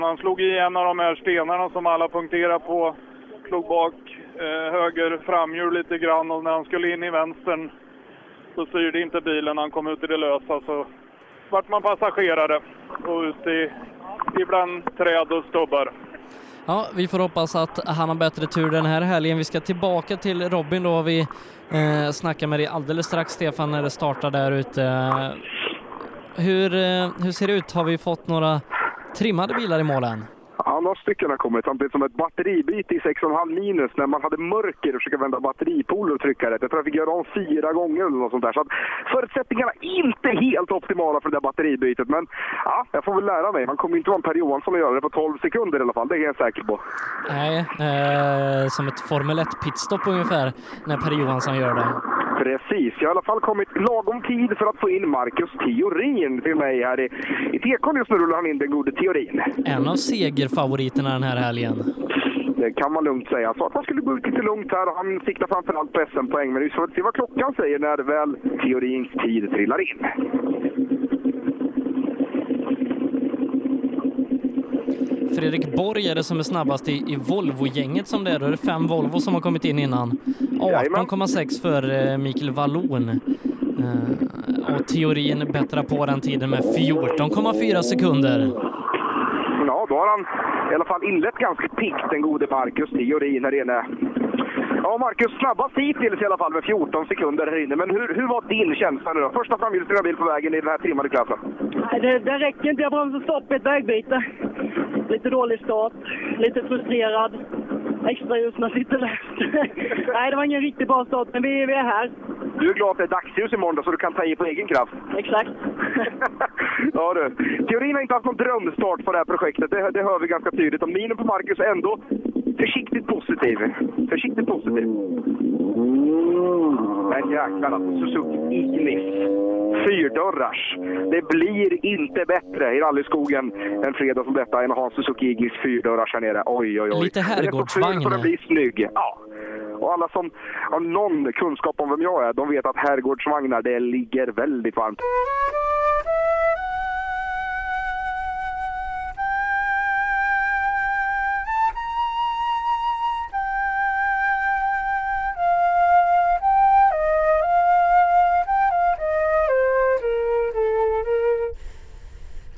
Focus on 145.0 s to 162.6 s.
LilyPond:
\new Staff \with { instrumentName = "flute" } { \time 4/4 \tempo 4 = 116 b'8 cis''8 d''4 e''4 fis''4~ | fis''1 | g''1~ | g''8 a''8 ais''2. |
g''1 | f''2 g''4 dis''4 | f''2 g''8 f''8 dis''4 | c''4 ais'4 a'4 ais'4 | }